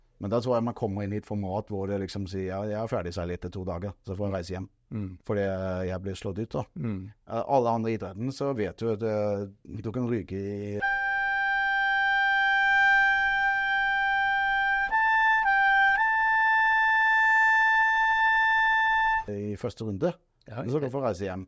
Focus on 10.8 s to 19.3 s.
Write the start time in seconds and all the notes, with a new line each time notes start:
10.80 G5
14.90 A5
15.44 G5
15.96 A5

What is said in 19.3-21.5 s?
i første runde. Ja, Så kan få reise hjem.